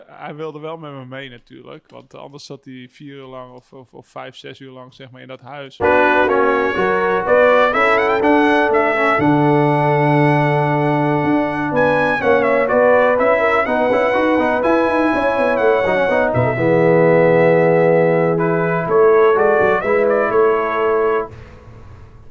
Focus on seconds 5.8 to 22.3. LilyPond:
<<
  \new Staff \with { instrumentName = "trumpet" } { \time 4/4 \tempo 4 = 124 b'4 cis''2 d''4 | e''8 fis''16 g''16 fis''4 e''4 fis''4~ | fis''1~ | fis''16 gis''4 fis''8 e''8 d''4 e''8.~ |
e''16 fis''2 gis''4.~ gis''16~ | gis''16 fis''4. e''2~ e''16~ | e''2 b'4 cis''4 | d''4 e''8 d''8 cis''2 | }
  \new Staff \with { instrumentName = "horn" } { \time 4/4 fis'2 ais'4 b'4 | a'1~ | a'1~ | a'16 b'4 cis''4 b'4. ais'16~ |
ais'16 b'2. cis''8.~ | cis''4.~ cis''16 b'16 a'16 gis'4.~ gis'16~ | gis'2. a'4~ | a'4 b'4 a'2 | }
  \new Staff \with { instrumentName = "trombone" } { \time 4/4 d'4 cis'4 fis'2 | e'4 d'4. cis'8 d'4~ | d'1~ | d'4~ d'16 cis'4 fis'4 e'8.~ |
e'16 dis'8 e'8 fis'8 dis'8 e'4.~ e'16~ | e'8. dis'16 cis'16 dis'4 b4.~ b16~ | b2 e'2 | fis'4 e'2. | }
  \new Staff \with { instrumentName = "tuba" } { \time 4/4 b4 ais4 fis4 b4 | cis'4 d'4 a4 d4~ | d2.~ d16 d'8.~ | d'16 b4 ais4 b4 cis'8.~ |
cis'16 b8 cis'8 dis'8 b8 e'8 dis'8 cis'8 b16~ | b16 a8 fis8 b8 b,8 e4.~ e16~ | e2. a4 | gis8 fis8 gis4 a2 | }
>>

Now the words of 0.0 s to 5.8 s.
hij wilde wel met me mee natuurlijk. Want anders zat hij vier uur lang of, of, of vijf, zes uur lang zeg maar, in dat huis.